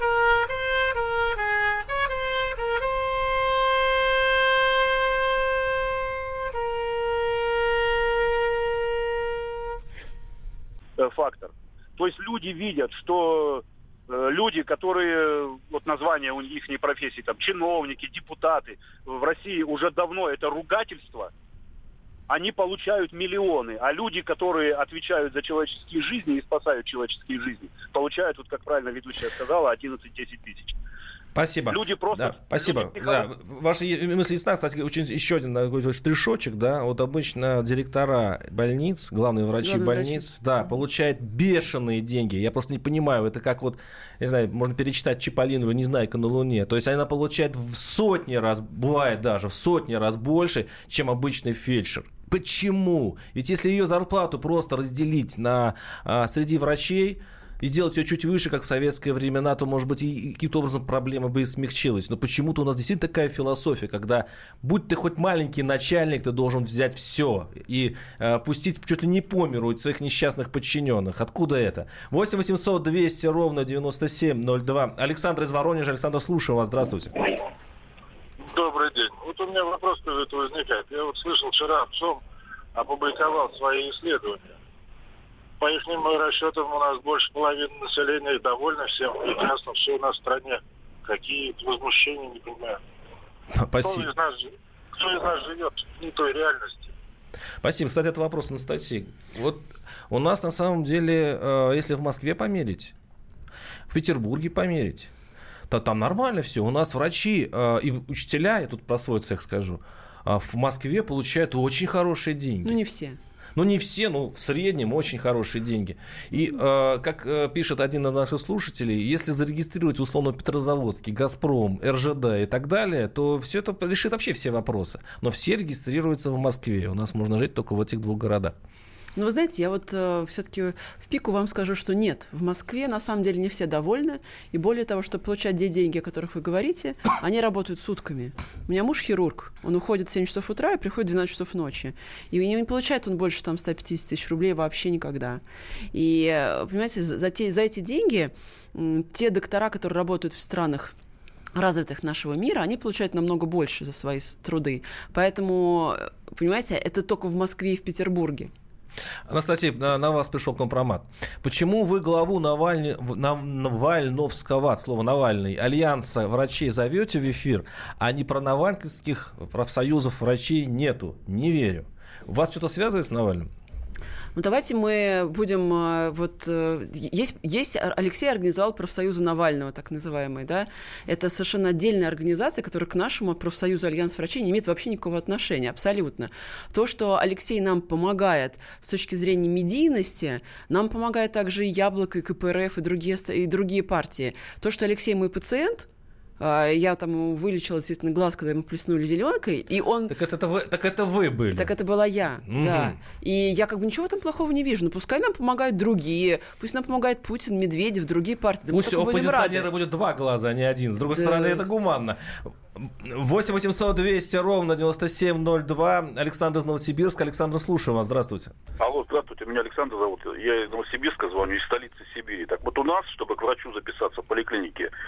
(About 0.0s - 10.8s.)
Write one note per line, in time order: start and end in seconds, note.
0.00 0.47 A#4
0.48 0.95 C5
0.95 1.36 A#4
1.36 1.83 G#4
1.88 2.08 C#5
2.08 2.55 C5
2.57 2.80 A#4
2.80 6.52 C5
6.53 9.79 A#4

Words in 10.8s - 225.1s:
э, фактор. То есть люди видят, что э, люди, которые, вот название у них не профессии, там, чиновники, депутаты, в России уже давно это ругательство– они получают миллионы, а люди, которые отвечают за человеческие жизни и спасают человеческие жизни, получают, вот как правильно ведущая сказала, 11-10 тысяч. Спасибо. Люди просто... Да, спасибо. Люди да. Ваши мысли ясна. Кстати, очень, еще один такой штришочек, да, вот обычно директора больниц, главные врачи Главный больниц, врачи. да, получают бешеные деньги. Я просто не понимаю, это как вот, не знаю, можно перечитать Чиполлинову «Незнайка на Луне». То есть она получает в сотни раз, бывает даже в сотни раз больше, чем обычный фельдшер. Почему? Ведь если ее зарплату просто разделить на, а, среди врачей, и сделать ее чуть выше, как в советские времена, то, может быть, и каким-то образом проблема бы и смягчилась. Но почему-то у нас действительно такая философия, когда будь ты хоть маленький начальник, ты должен взять все и э, пустить чуть ли не по миру своих несчастных подчиненных. Откуда это? 8 800 200 ровно 9702. Александр из Воронежа. Александр, слушаю вас. Здравствуйте. Добрый день. У меня вопрос это возникает. Я вот слышал вчера, ЦОМ опубликовал свои исследования по их расчетам у нас больше половины населения довольны всем. Прекрасно все у нас в стране. Какие возмущения, не понимаю. Спасибо. Кто из нас, кто из нас живет в не той реальности? Спасибо. Кстати, это вопрос Анастасии. Вот у нас на самом деле, э, если в Москве померить, в Петербурге померить, то там нормально все. У нас врачи э, и учителя, я тут про свой цех скажу, э, в Москве получают очень хорошие деньги. Ну, не все. Ну, не все, но в среднем очень хорошие деньги. И, э, как э, пишет один из наших слушателей, если зарегистрировать условно Петрозаводский, Газпром, РЖД и так далее, то все это решит вообще все вопросы. Но все регистрируются в Москве. У нас можно жить только в этих двух городах. Но вы знаете, я вот э, все-таки в пику вам скажу, что нет. В Москве на самом деле не все довольны. И более того, чтобы получать те деньги, о которых вы говорите, они работают сутками. У меня муж хирург. Он уходит в 7 часов утра и приходит в 12 часов ночи. И не получает он больше там 150 тысяч рублей вообще никогда. И, э, понимаете, за, те, за эти деньги те доктора, которые работают в странах развитых нашего мира, они получают намного больше за свои труды. Поэтому, э, понимаете, это только в Москве и в Петербурге. Анастасия, на, вас пришел компромат. Почему вы главу Навальни, Навальновского, от слова Навальный, альянса врачей зовете в эфир, а не про навальских профсоюзов врачей нету? Не верю. Вас что-то связывает с Навальным? Ну, давайте мы будем э, вот... э, Есть, есть Алексей организовал профсоюзу Навального, так называемый, да? Это совершенно отдельная организация, которая к нашему профсоюзу Альянс врачей не имеет вообще никакого отношения, абсолютно. То, что Алексей нам помогает с точки зрения медийности, нам помогает также и Яблоко, и КПРФ, и другие, и другие партии. То, что Алексей мой пациент, я там вылечила действительно глаз, когда ему плеснули зеленкой, и он... Так это, вы, так это вы были. Так это была я, Мгм. да. И я как бы ничего там плохого не вижу. Но пускай нам помогают другие, пусть нам помогает Путин, Медведев, другие партии. Да Пусть у оппозиционера будет два глаза, а не один. С другой Да. стороны, это гуманно. 8 800 200 ровно 9702. Александр из Новосибирска. Александр, слушаю вас. Здравствуйте. Алло, здравствуйте, меня Александр зовут. Я из Новосибирска звоню, из столицы Сибири. Так вот у нас, чтобы к врачу записаться в поликлинике,